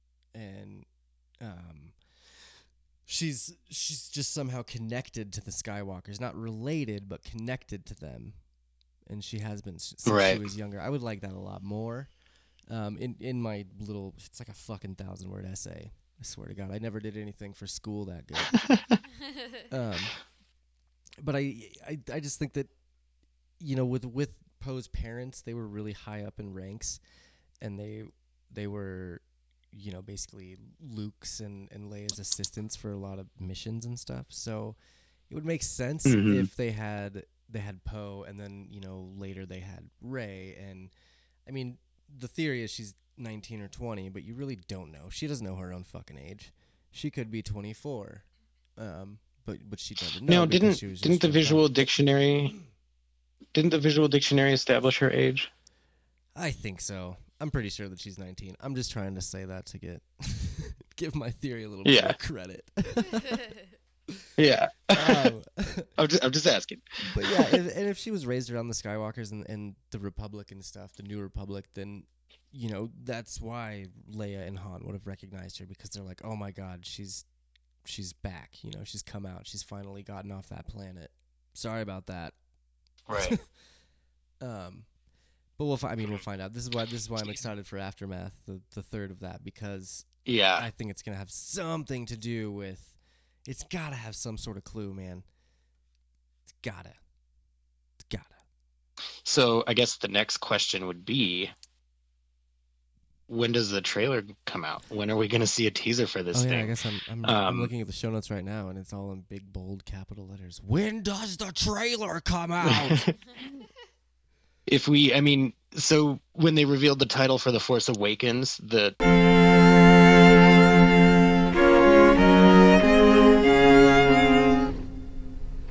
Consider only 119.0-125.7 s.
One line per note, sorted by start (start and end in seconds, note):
119.00 121.52 F3
119.00 121.54 C4
119.00 121.53 A4
119.00 121.53 F5
121.52 121.84 A#3
121.52 122.81 C#4
121.52 122.15 F4
121.52 122.17 C#5
121.84 122.15 G#3
122.15 122.80 F#3
122.15 122.78 A#4
122.15 123.42 D#5
122.81 123.44 G#3
122.81 123.42 C4
122.81 124.70 G#4
123.42 124.71 C#3
123.42 124.06 C#4
123.42 124.69 F5
124.06 124.69 C4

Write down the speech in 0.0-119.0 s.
and um, she's she's just somehow connected to the Skywalkers, not related, but connected to them, and she has been since Right. she was younger. I would like that a lot more. Um, in in my little, it's like a fucking thousand word essay. I swear to God, I never did anything for school that good. um, but I, I, I just think that, you know, with with Poe's parents, they were really high up in ranks, and they they were, you know, basically Luke's and and Leia's assistants for a lot of missions and stuff. So it would make sense Mhm. if they had they had Poe, and then you know later they had Rey, and I mean the theory is she's 19 or 20, but you really don't know. She doesn't know her own fucking age. She could be 24. Um, but but she never know. no, didn't she was didn't the visual dictionary? Didn't the visual dictionary establish her age? I think so. I'm pretty sure that she's 19. I'm just trying to say that to get give my theory a little bit Yeah. more credit. Yeah, um, I'm just I'm just asking. but yeah, if, and if she was raised around the Skywalkers and, and the Republic and stuff, the New Republic, then you know that's why Leia and Han would have recognized her because they're like, oh my God, she's she's back. You know, she's come out. She's finally gotten off that planet. Sorry about that. Right. Um, but we'll. Fi- I mean, we'll find out. This is why. This is why I'm excited for Aftermath, the the third of that, because Yeah. I think it's gonna have something to do with. It's gotta have some sort of clue, man. It's gotta. It's gotta. So I guess the next question would be, when does the trailer come out? When are we going to see a teaser for this oh yeah, thing? I guess I'm. I'm, I'm Um, looking at the show notes right now, and it's all in big bold capital letters. When does the trailer come out? if we i mean so when they revealed the title for the force awakens the